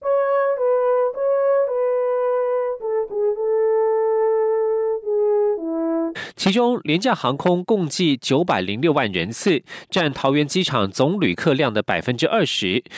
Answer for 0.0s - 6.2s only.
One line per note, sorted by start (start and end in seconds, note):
0.02 0.57 C#5
0.57 1.13 B4
1.14 1.67 C#5
1.67 2.79 B4
2.80 3.08 A4
3.10 3.35 G#4
3.35 5.02 A4
5.02 5.57 G#4
5.57 6.13 E4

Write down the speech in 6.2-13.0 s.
其中，廉价航空共计九百零六万人次，占桃园机场总旅客量的百分之二十，